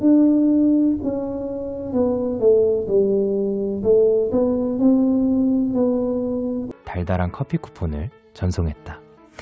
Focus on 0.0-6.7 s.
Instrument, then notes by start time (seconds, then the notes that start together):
tuba
0.00 D4
1.03 C#4
1.93 B3
2.39 A3
2.87 G3
3.83 A3
4.31 B3
4.78 C4
5.73 B3